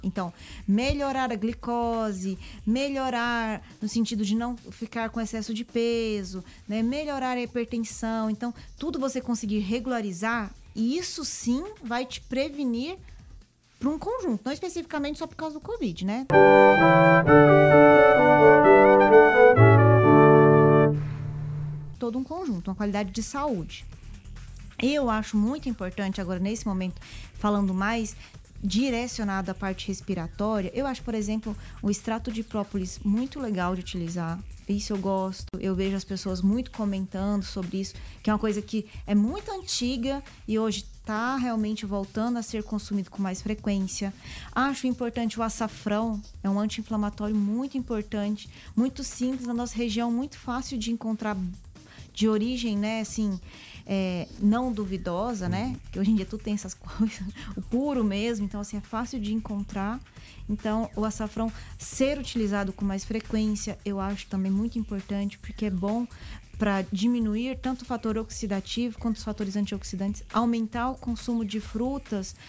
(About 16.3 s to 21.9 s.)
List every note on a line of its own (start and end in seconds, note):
16.30 16.76 G3
16.30 16.76 D4
16.30 16.77 B4
16.30 17.24 G5
16.76 17.22 E3
16.76 17.25 E4
16.76 17.23 C#5
17.24 17.70 D3
17.24 17.47 A4
17.24 18.39 D5
17.24 18.63 F#5
17.47 17.70 G4
17.70 17.93 D4
17.70 18.16 A4
17.94 18.16 C#4
18.16 18.38 B3
18.16 19.32 D4
18.38 18.61 A3
18.38 18.62 C#5
18.63 19.09 G3
18.63 19.08 B4
18.63 18.85 E5
18.85 18.96 F#5
18.99 19.10 G5
19.08 19.55 A3
19.08 19.54 A4
19.08 19.55 F#5
19.32 19.55 B3
19.55 20.01 A2
19.55 20.01 C#4
19.55 19.75 G4
19.55 19.77 E5
19.75 20.91 F#4
19.75 20.93 D5
20.01 20.95 D3
20.01 20.94 A3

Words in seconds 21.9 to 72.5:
Todo um conjunto, uma qualidade de saúde. Eu acho muito importante agora nesse momento, falando mais direcionado à parte respiratória, eu acho, por exemplo, o extrato de própolis muito legal de utilizar. Isso eu gosto. Eu vejo as pessoas muito comentando sobre isso, que é uma coisa que é muito antiga e hoje está realmente voltando a ser consumido com mais frequência. Acho importante o açafrão, é um anti-inflamatório muito importante, muito simples na nossa região, muito fácil de encontrar de origem, né, assim, é, não duvidosa, né? Que hoje em dia tudo tem essas coisas, o puro mesmo, então assim é fácil de encontrar. Então, o açafrão ser utilizado com mais frequência, eu acho também muito importante, porque é bom para diminuir tanto o fator oxidativo quanto os fatores antioxidantes, aumentar o consumo de frutas,